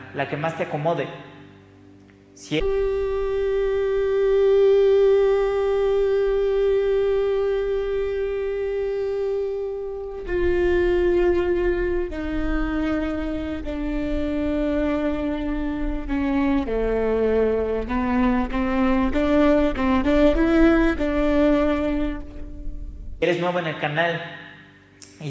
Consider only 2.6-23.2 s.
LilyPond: \new Staff \with { instrumentName = "viola" } { \time 4/4 \tempo 4 = 98 g'1~ | g'1~ | g'1~ | g'8 f'2. dis'8~ |
dis'2 d'2~ | d'2 cis'4 a4~ | a4 b4 c'4 d'4 | c'8 d'8 e'4 d'2 | }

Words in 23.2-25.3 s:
eres nuevo en el canal y